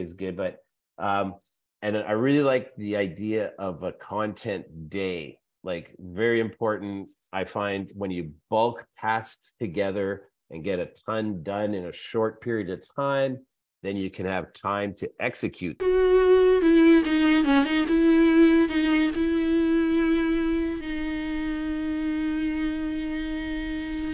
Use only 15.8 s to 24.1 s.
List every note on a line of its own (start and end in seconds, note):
15.80 16.61 F#4
16.61 17.03 E4
17.05 17.44 D#4
17.44 17.64 C#4
17.64 17.85 D#4
17.88 18.69 E4
18.69 19.10 D#4
19.14 20.80 E4
20.80 24.14 D#4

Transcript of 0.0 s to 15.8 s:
is good but um and i really like the idea of a content day like very important i find when you bulk tasks together and get a ton done in a short period of time then you can have time to execute